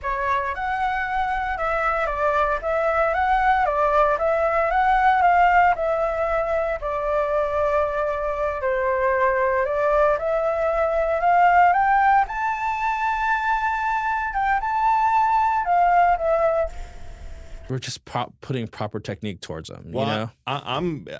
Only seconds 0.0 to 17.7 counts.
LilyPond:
\new Staff \with { instrumentName = "flute" } { \time 4/4 \tempo 4 = 115 cis''4 fis''2 e''4 | d''4 e''4 fis''4 d''4 | e''4 fis''4 f''4 e''4~ | e''4 d''2.~ |
d''8 c''2 d''4 e''8~ | e''4. f''4 g''4 a''8~ | a''2.~ a''8 g''8 | a''2 f''4 e''4 | }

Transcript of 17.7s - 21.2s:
We're just pro- putting proper technique towards them. Well, you know? I, I'm.